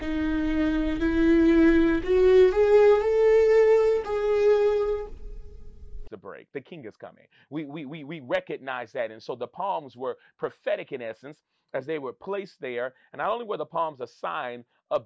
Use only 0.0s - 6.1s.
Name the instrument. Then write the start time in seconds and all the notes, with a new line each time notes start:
viola
0.00 D#4
0.99 E4
2.03 F#4
2.52 G#4
3.01 A4
4.04 G#4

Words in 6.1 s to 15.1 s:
to break. The king is coming. We, we, we, we recognize that. And so the palms were prophetic in essence as they were placed there. And not only were the palms a sign of